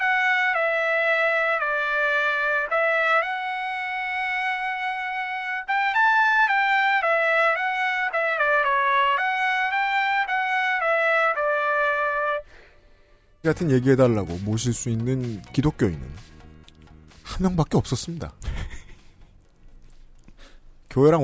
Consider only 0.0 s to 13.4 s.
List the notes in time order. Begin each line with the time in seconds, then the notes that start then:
0.00 F#5
0.54 E5
1.59 D5
2.70 E5
3.21 F#5
5.67 G5
5.94 A5
6.48 G5
7.02 E5
7.56 F#5
8.12 E5
8.38 D5
8.64 C#5
9.17 F#5
9.71 G5
10.27 F#5
10.80 E5
11.35 D5